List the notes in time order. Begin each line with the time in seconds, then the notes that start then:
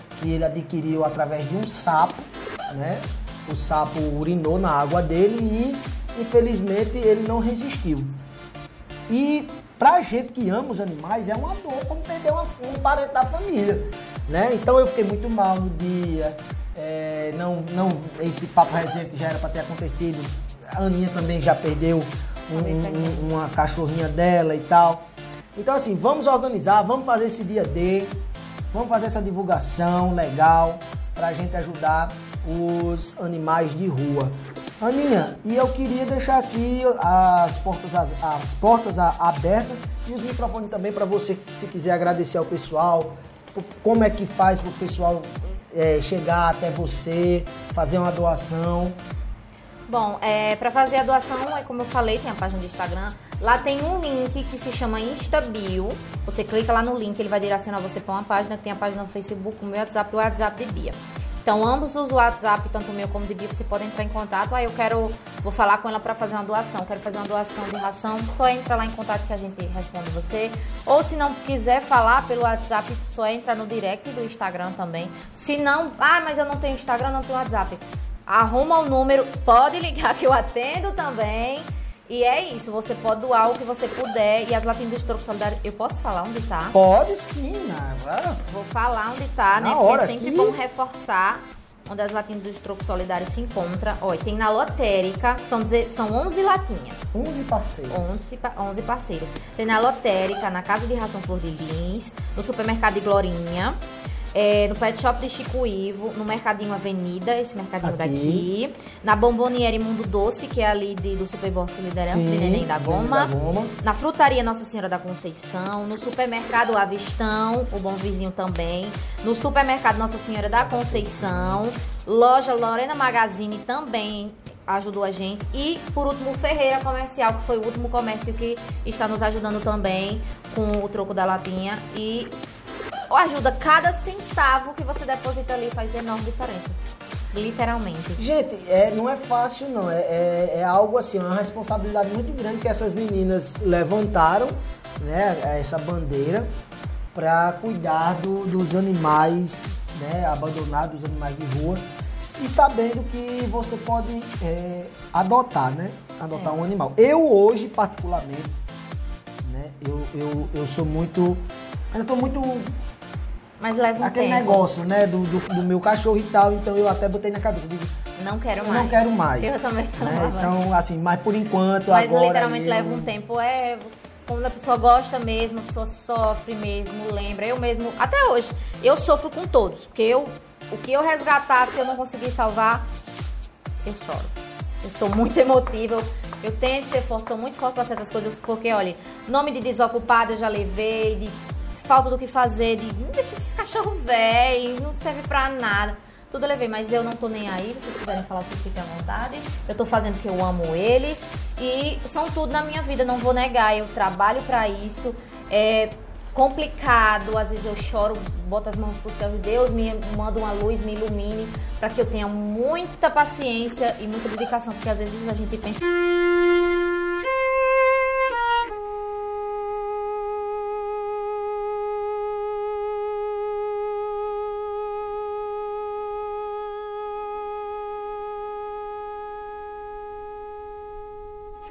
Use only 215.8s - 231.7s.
215.80 F4
217.23 C5
218.30 A#4
218.69 G#4